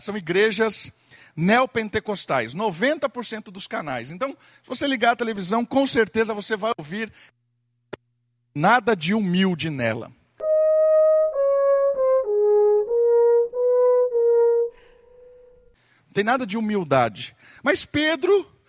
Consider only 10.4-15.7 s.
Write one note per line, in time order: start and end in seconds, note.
10.40 11.32 D#5
11.32 11.94 C#5
11.95 12.23 C5
12.23 12.85 G#4
12.87 13.48 A#4
13.52 14.11 B4
14.11 14.72 A#4